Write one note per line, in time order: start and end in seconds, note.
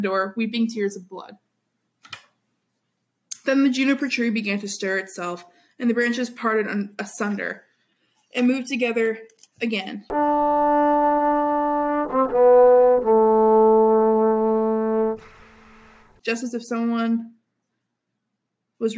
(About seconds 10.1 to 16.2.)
10.10 12.09 D4
12.11 12.29 C4
12.30 13.01 B3
13.01 15.18 A3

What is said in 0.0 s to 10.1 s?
door, weeping tears of blood. Then the juniper tree began to stir itself, and the branches parted asunder and moved together again,